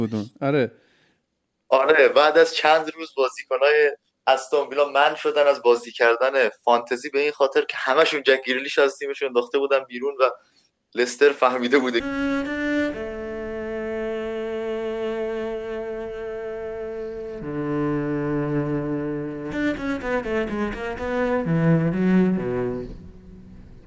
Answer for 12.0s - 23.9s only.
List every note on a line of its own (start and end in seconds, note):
12.00 12.45 C#4
12.45 12.93 D4
12.93 17.41 A3
17.41 19.52 D3
19.52 19.75 D4
19.77 20.01 C#4
20.01 20.24 B3
20.24 20.47 A3
20.49 20.73 G#3
20.73 20.97 A#3
20.98 21.45 B3
21.45 21.92 E3
21.92 22.37 F#3
22.37 22.84 B2